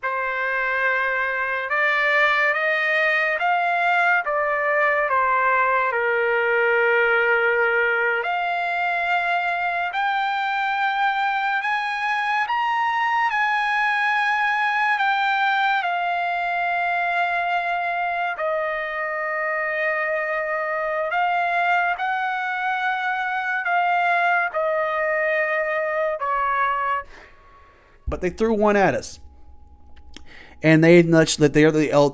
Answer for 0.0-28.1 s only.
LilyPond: \new Staff \with { instrumentName = "trumpet" } { \time 4/4 \tempo 4 = 71 c''2 d''4 dis''4 | f''4 d''4 c''4 ais'4~ | ais'4.~ ais'16 f''2 g''16~ | g''4.~ g''16 gis''4 ais''4 gis''16~ |
gis''4.~ gis''16 g''4 f''4~ f''16~ | f''4.~ f''16 dis''2~ dis''16~ | dis''4 f''4 fis''2 | f''4 dis''2 cis''4 | }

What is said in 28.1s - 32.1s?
But they threw one at us, and they nudged that they are the